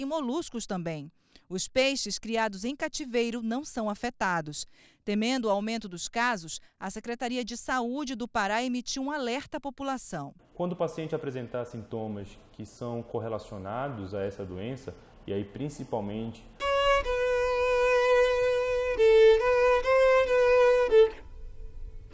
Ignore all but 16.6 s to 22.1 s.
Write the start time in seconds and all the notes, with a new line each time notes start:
16.60 C#5
17.04 B4
18.96 A4
19.39 B4
19.83 C5
20.26 B4
20.89 A4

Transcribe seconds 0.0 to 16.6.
e moluscos também. Os peixes criados em cativeiro não são afetados. Temendo o aumento dos casos, a Secretaria de Saúde do Pará emitiu um alerta à população. Quando o paciente apresentar sintomas que são correlacionados a essa doença, e aí principalmente